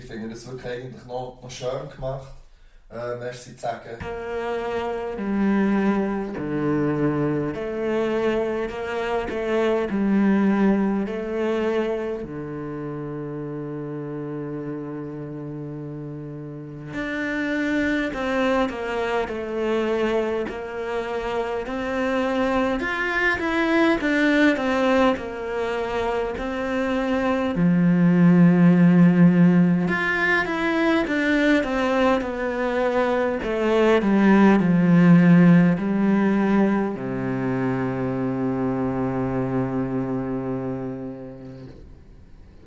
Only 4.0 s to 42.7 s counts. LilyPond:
\new Staff \with { instrumentName = "cello" } { \time 4/4 \tempo 4 = 51 ais4 g4 d4 a4 | ais8 a8 g4 a4 d4~ | d2. d'4 | c'8 ais8 a4 ais4 c'4 |
f'8 e'8 d'8 c'8 ais4 c'4 | f2 f'8 e'8 d'8 c'8 | b4 a8 g8 f4 g4 | c1 | }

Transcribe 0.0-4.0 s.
Ich finde das wirklich eigentlich noch, noch schön gemacht. Äh, merci zu sagen.